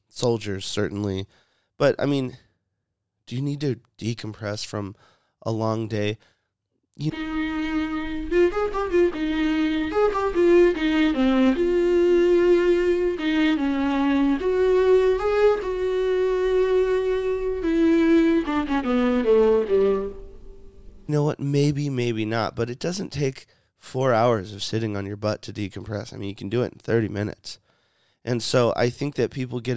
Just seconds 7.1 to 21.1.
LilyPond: \new Staff \with { instrumentName = "viola" } { \time 4/4 \tempo 4 = 148 dis'2. f'8 gis'8 | g'8 f'8 dis'2 gis'8 g'8 | f'4 dis'4 c'4 f'4~ | f'2. dis'4 |
cis'2 fis'2 | gis'4 fis'2.~ | fis'2 e'2 | d'8 cis'8 b4 a4 g4 | }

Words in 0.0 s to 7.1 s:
soldiers certainly, but I mean, do you need to decompress from a long day? You